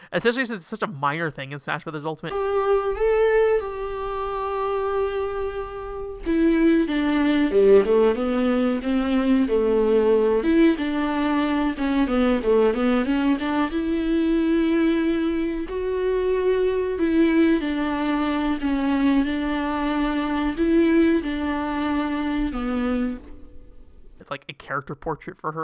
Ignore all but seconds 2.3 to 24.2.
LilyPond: \new Staff \with { instrumentName = "viola" } { \time 4/4 \tempo 4 = 92 g'4 a'4 g'2~ | g'2 e'4 d'4 | g8 a8 b4 c'4 a4~ | a8 e'8 d'4. cis'8 b8 a8 |
b8 cis'8 d'8 e'2~ e'8~ | e'8 fis'2 e'4 d'8~ | d'4 cis'4 d'2 | e'4 d'2 b4 | }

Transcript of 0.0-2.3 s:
especially since it's such a minor thing in Smash Brothers Ultimate.